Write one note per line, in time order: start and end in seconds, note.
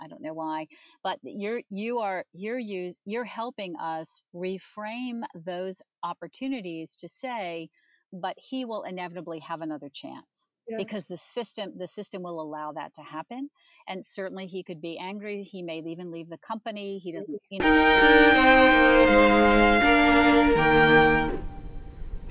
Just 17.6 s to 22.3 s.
17.60 19.80 D#4
17.60 17.98 D#4
17.60 18.33 A#4
17.60 19.05 G5
18.00 18.35 D4
18.33 18.71 C4
18.33 19.80 C5
18.71 19.08 A#3
19.05 19.81 G#3
19.05 20.52 F5
19.81 20.55 A#3
19.81 20.54 D4
19.81 21.30 A#4
20.55 21.28 D#3
20.55 21.30 A#3
20.55 21.29 G5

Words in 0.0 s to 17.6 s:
I don't know why, but you're you are you're use you're helping us reframe those opportunities to say, but he will inevitably have another chance yes. because the system the system will allow that to happen and certainly he could be angry he may even leave the company he doesn't you